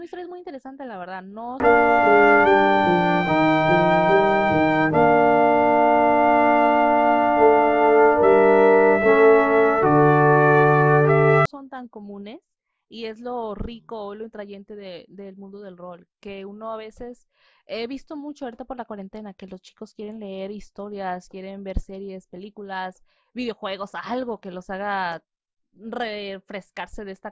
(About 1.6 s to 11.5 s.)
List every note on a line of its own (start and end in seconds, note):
1.60 2.01 A#3
1.60 3.25 D4
1.60 7.36 A#4
1.60 2.45 F5
2.03 2.43 G#3
2.43 2.84 G3
2.43 4.92 G5
2.85 3.25 F3
3.25 3.67 D#3
3.25 4.90 D#4
3.68 4.07 F3
4.07 4.48 G3
4.50 4.91 D#3
4.90 7.36 A#3
4.90 9.01 D4
4.90 8.21 F5
7.36 8.18 A3
7.36 8.16 A4
8.16 9.02 G3
8.16 8.98 A#4
8.16 9.83 E5
9.01 9.82 A3
9.01 9.81 C#4
9.01 11.45 A4
9.81 11.45 D3
9.81 11.04 F#4
9.81 11.07 D5
11.04 11.45 G4
11.04 11.45 E5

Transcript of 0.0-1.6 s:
historias muy interesantes, la verdad. No